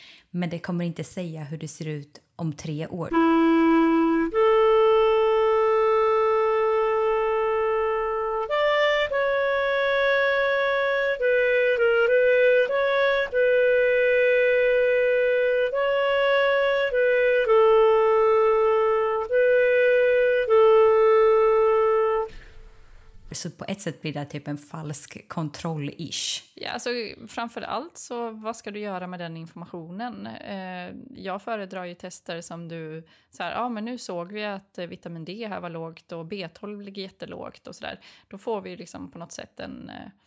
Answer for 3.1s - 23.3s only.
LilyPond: \new Staff \with { instrumentName = "clarinet" } { \time 4/4 \tempo 4 = 100 e'2 a'2~ | a'1~ | a'4 d''4 cis''2~ | cis''4. b'4 ais'8 b'4 |
cis''4 b'2.~ | b'4 cis''2 b'4 | a'2. b'4~ | b'4 a'2. | }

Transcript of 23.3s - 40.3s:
Så på ett sätt blir det typ en falsk kontroll-ish. Ja, alltså, framför allt så vad ska du göra med den informationen? Eh, jag föredrar ju tester som du, så här, ja men nu såg vi att vitamin D här var lågt och B12 ligger jättelågt och sådär. Då får vi liksom på något sätt en, eh,